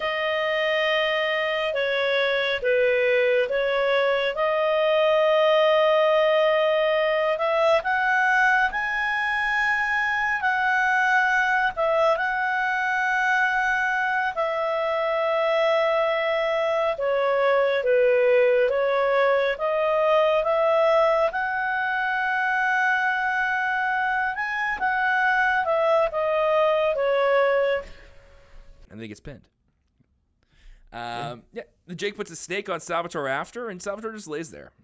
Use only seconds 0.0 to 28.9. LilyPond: \new Staff \with { instrumentName = "clarinet" } { \time 4/4 \tempo 4 = 69 dis''2 cis''4 b'4 | cis''4 dis''2.~ | dis''8 e''8 fis''4 gis''2 | fis''4. e''8 fis''2~ |
fis''8 e''2. cis''8~ | cis''8 b'4 cis''4 dis''4 e''8~ | e''8 fis''2.~ fis''8 | gis''8 fis''4 e''8 dis''4 cis''4 | }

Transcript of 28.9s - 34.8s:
and then he gets pinned. Um, yeah, the Jake puts a snake on Salvatore after, and Salvatore just lays there.